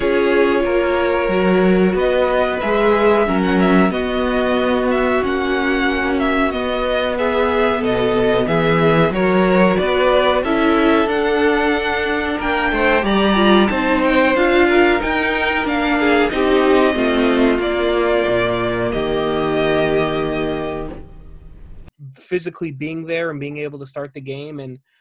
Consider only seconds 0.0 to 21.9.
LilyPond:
<<
  \new Staff \with { instrumentName = "violin" } { \time 4/4 \tempo 4 = 92 cis''2. dis''4 | e''4~ e''16 fis''16 e''8 dis''4. e''8 | fis''4. e''8 dis''4 e''4 | dis''4 e''4 cis''4 d''4 |
e''4 fis''2 g''4 | ais''4 a''8 g''8 f''4 g''4 | f''4 dis''2 d''4~ | d''4 dis''2. | }
  \new Staff \with { instrumentName = "violin" } { \time 4/4 gis'4 ais'2 b'4~ | b'4 ais'4 fis'2~ | fis'2. gis'4 | a'4 gis'4 ais'4 b'4 |
a'2. ais'8 c''8 | d''4 c''4. ais'4.~ | ais'8 gis'8 g'4 f'2~ | f'4 g'2. | }
  \new Staff \with { instrumentName = "viola" } { \time 4/4 f'2 fis'2 | gis'4 cis'4 b2 | cis'2 b2~ | b2 fis'2 |
e'4 d'2. | g'8 f'8 dis'4 f'4 dis'4 | d'4 dis'4 c'4 ais4~ | ais1 | }
  \new Staff \with { instrumentName = "cello" } { \time 4/4 cis'4 ais4 fis4 b4 | gis4 fis4 b2 | ais2 b2 | b,4 e4 fis4 b4 |
cis'4 d'2 ais8 a8 | g4 c'4 d'4 dis'4 | ais4 c'4 a4 ais4 | ais,4 dis2. | }
>>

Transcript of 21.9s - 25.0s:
physically being there and being able to start the game, and